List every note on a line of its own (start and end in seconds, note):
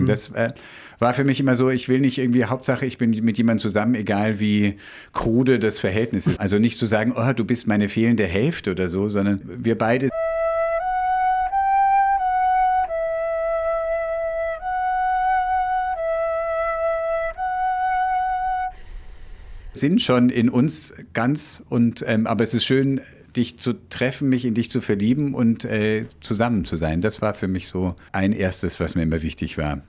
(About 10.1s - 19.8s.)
10.10 10.79 E5
10.79 11.48 F#5
11.50 12.17 G5
12.17 12.86 F#5
12.87 14.59 E5
14.59 15.95 F#5
15.95 17.33 E5
17.35 18.73 F#5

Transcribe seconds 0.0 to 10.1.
hm. Das äh, war für mich immer so, ich will nicht irgendwie, Hauptsache, ich bin mit jemandem zusammen, egal wie krude das Verhältnis ist. Also nicht zu sagen, oh, du bist meine fehlende Hälfte oder so, sondern wir beide